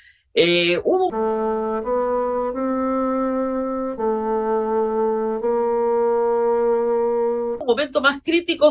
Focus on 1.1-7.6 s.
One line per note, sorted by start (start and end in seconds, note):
1.10 1.82 A3
1.83 2.53 B3
2.53 3.97 C4
3.97 5.40 A3
5.40 7.57 A#3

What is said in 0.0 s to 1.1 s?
Eh, hubo